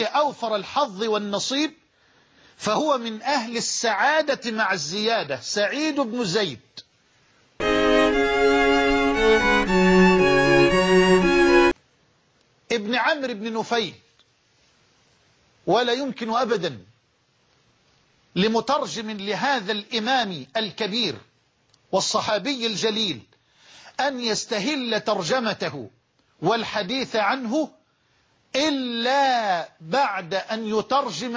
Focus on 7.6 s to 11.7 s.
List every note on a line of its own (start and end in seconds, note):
7.60 8.12 C4
7.60 8.13 D#4
7.60 9.15 G#4
7.60 8.12 D#5
8.12 9.15 C#4
8.12 9.68 C#4
8.12 9.13 F5
9.13 9.41 A3
9.13 9.39 A4
9.13 9.65 F#5
9.39 9.66 G#3
9.39 9.65 B4
9.66 10.18 F#3
9.66 10.45 F#4
9.66 11.46 C#5
9.66 10.18 A5
10.18 10.70 C#3
10.18 10.70 G#5
10.45 10.70 F4
10.70 11.21 F#3
10.70 11.21 F#4
10.70 11.21 A#5
11.21 11.71 C#4
11.21 11.71 F4
11.21 11.71 G#5
11.46 11.71 B4